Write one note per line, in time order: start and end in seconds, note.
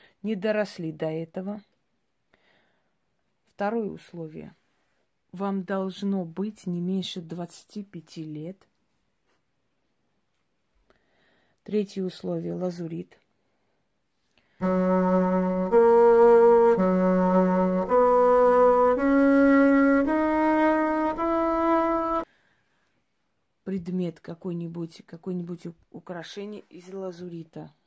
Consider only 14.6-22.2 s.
14.61 15.70 F#3
15.70 16.76 A#3
16.76 17.85 F#3
17.87 18.95 B3
18.95 20.04 C#4
20.05 21.15 D#4
21.17 22.24 E4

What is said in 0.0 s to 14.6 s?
не доросли до этого. Второе условие– вам должно быть не меньше 25 лет. Третье условие– лазурит.